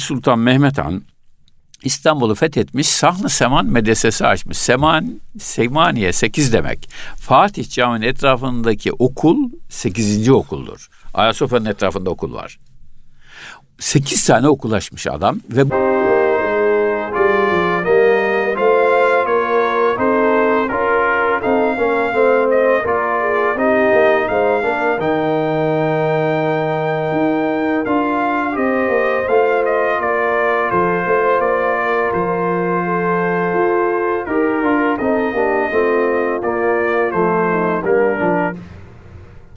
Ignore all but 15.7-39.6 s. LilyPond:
<<
  \new Staff \with { instrumentName = "trumpet" } { \time 4/4 \tempo 4 = 84 c''2 d''4 dis''4 | f''4 cis''4 c''4 ais'4 | f''4. dis''8 d''4 dis''4 | f''4 g''2.~ |
g''4 f''4 dis''4 f''8 dis''8 | d''4 c''4 d''4 c''4~ | c''2 ais'4 dis''4~ | dis''4 d''4 c''4 ais'4 | }
  \new Staff \with { instrumentName = "horn" } { \time 4/4 g'4 gis'2 ais'4 | c''4 ais'4 a'4 ais'4 | a'8 ais'8 c''4 ais'8 gis'8 g'4 | c''8 ais'2.~ ais'8~ |
ais'2 c''2 | ais'4 a'8 c''4 ais'4. | a'2 ais'4 a'8 g'8 | f'2~ f'8 dis'8 d'4 | }
  \new Staff \with { instrumentName = "trombone" } { \time 4/4 dis'2 f'4 ais4 | f'2 dis'4 f'4 | dis'8 cis'8 c'4 f'4 dis'4~ | dis'8 d'8 dis'2.~ |
dis'4 f'4 g'4 f'4~ | f'1~ | f'2 g'8 f'8 dis'8 d'8 | c'4 ais4 a4 ais8 d'8 | }
  \new Staff \with { instrumentName = "tuba" } { \time 4/4 c'8 ais8 gis4 g8 f8 g4 | a4 ais4 c'4 cis'4 | c'8 ais8 a4 ais4 c'8 ais8 | gis8 ais8 dis2. |
dis'4 d'4 c'8 ais8 a4 | ais4 f8 a8 ais4 f4~ | f4 f'4 dis'8 d'8 c'8 ais8 | a4 ais4 f4 g8 f8 | }
>>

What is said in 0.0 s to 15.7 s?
Sultan Mehmet Han İstanbul'u fethetmiş, Sahlı Seman medresesi açmış. Seman, Semaniye 8 demek. Fatih Camii'nin etrafındaki okul 8. okuldur. Ayasofya'nın etrafında okul var. 8 tane okul açmış adam ve